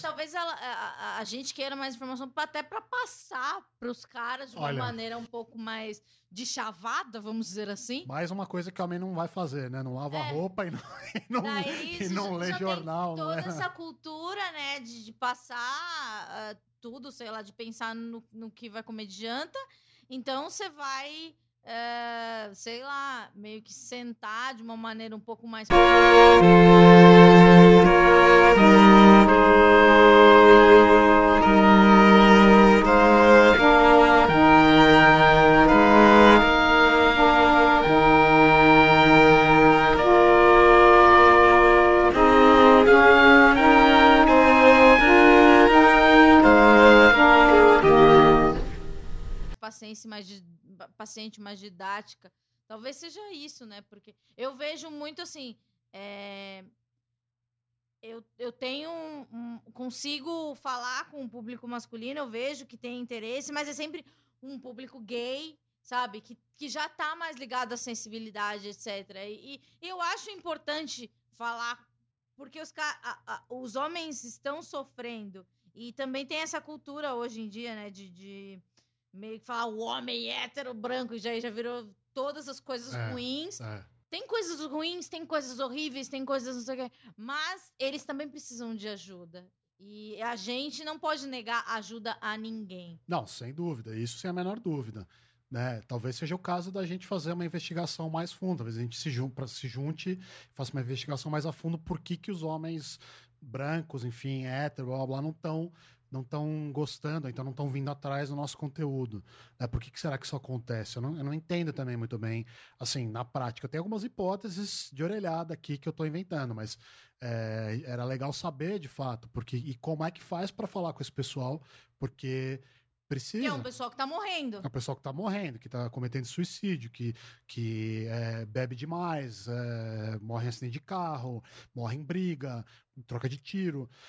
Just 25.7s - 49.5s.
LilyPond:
<<
  \new Staff \with { instrumentName = "oboe" } { \time 4/4 \tempo 4 = 84 cis''4 c''2 cis''4 | dis''4 c''2. | dis''2 f''2 | g''2 f''2~ |
f''4 g''2. | d''2. dis''4 | f''4 g''4 gis''2 | g''4 f''2 dis''4 | }
  \new Staff \with { instrumentName = "violin" } { \time 4/4 ais'4 a'2 ais'4~ | ais'4 gis'2. | ais'2 c''4 ais'4~ | ais'2 b'4 ais'4~ |
ais'1~ | ais'2. gis'4~ | gis'4 ais'4 c''4 ais'4~ | ais'4 c''4 ais'8 gis'8 g'4 | }
  \new Staff \with { instrumentName = "saxophone" } { \time 4/4 f'1 | dis'1~ | dis'2. d'4 | dis'1 |
d'4 dis'2. | f'2. dis'4 | cis'4 dis'2 f'4 | dis'2 d'4 ais4 | }
  \new Staff \with { instrumentName = "cello" } { \time 4/4 ais4 f2 ais4 | g4 gis2. | g2 gis4 ais4 | dis2 gis4 ais4~ |
ais4 dis2. | ais2. c'4 | cis'2 c'4 d'4 | dis'4 gis4 ais4 dis4 | }
>>